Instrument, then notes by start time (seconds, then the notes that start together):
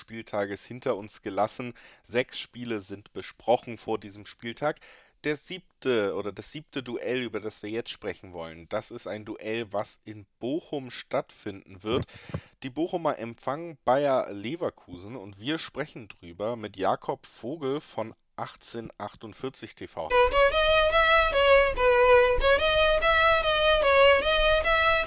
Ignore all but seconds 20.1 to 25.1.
violin
20.10 B4
20.31 C#5
20.51 D#5
20.91 E5
21.32 C#5
21.76 B4
22.40 C#5
22.58 D#5
23.01 E5
23.42 D#5
23.82 C#5
24.21 D#5
24.63 E5